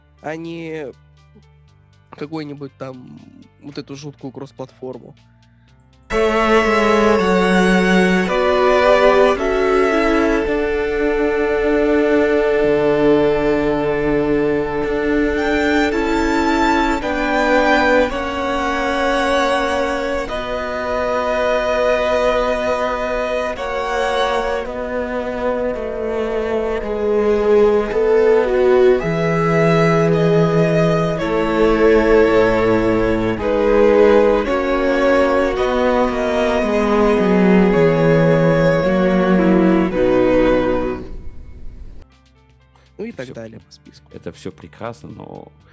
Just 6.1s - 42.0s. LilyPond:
<<
  \new Staff \with { instrumentName = "violin" } { \time 4/4 \tempo 4 = 55 e''4 fis''4 d''4 e''4 | fis''1~ | fis''8 g''8 a''4 g''4 fis''4~ | fis''4 dis''2. |
fis''4 dis''2.~ | dis''4 e''4 dis''4 cis''4~ | cis''4 b'4 cis''4 dis''4~ | dis''4 cis''2 b'4 | }
  \new Staff \with { instrumentName = "violin" } { \time 4/4 cis''2 b'4 a'4~ | a'1~ | a'2 b'4 cis''4~ | cis''4 b'2. |
cis''4 b'2.~ | b'2. a'4~ | a'4 gis'4 fis'2 | gis'2 fis'8 e'8 dis'4 | }
  \new Staff \with { instrumentName = "viola" } { \time 4/4 a'2 fis'8 g'8 fis'8 e'8 | d'1~ | d'4 e'4 d'4 cis'4~ | cis'4 fis'2.~ |
fis'2. gis'4 | a'8 fis'8 gis'2 e'4~ | e'4 dis'4 cis'4 b4~ | b2 ais4 fis4 | }
  \new Staff \with { instrumentName = "cello" } { \time 4/4 a8 gis8 fis4 b4 cis'4 | d'2 d2 | d'4 cis'4 b4 ais4~ | ais4 b2. |
ais4 b4 a4 gis4 | b4 e2 a4 | a,4 gis4 ais4 b8 ais8 | gis8 fis8 e4 fis4 b,4 | }
>>